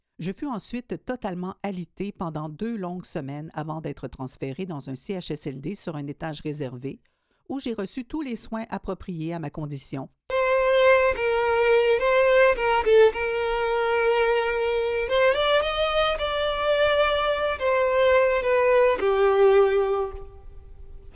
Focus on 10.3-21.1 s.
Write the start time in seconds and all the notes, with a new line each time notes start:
10.30 C5
11.16 A#4
11.99 C5
12.56 A#4
12.84 A4
13.13 A#4
15.08 C5
15.34 D5
15.61 D#5
16.18 D5
17.59 C5
18.42 B4
18.99 G4